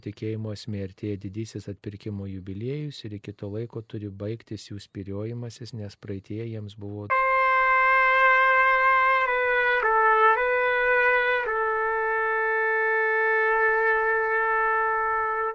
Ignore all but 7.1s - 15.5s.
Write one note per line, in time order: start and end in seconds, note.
7.10 9.26 C5
9.26 9.81 B4
9.83 10.36 A4
10.36 11.45 B4
11.46 15.54 A4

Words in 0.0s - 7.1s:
tikėjimo esmė artėja didysis atpirkimo jubiliejus ir iki to laiko turi baigtis jų spiriojimasis, nes praeitie jiems buvo